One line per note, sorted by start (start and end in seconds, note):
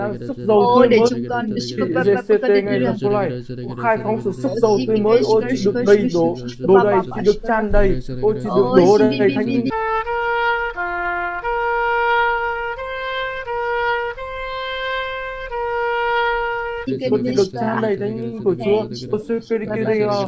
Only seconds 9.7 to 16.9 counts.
9.70 10.04 A4
10.05 10.73 A#4
10.75 11.42 F4
11.42 12.77 A#4
12.77 13.45 C5
13.45 14.13 A#4
14.17 15.50 C5
15.50 16.86 A#4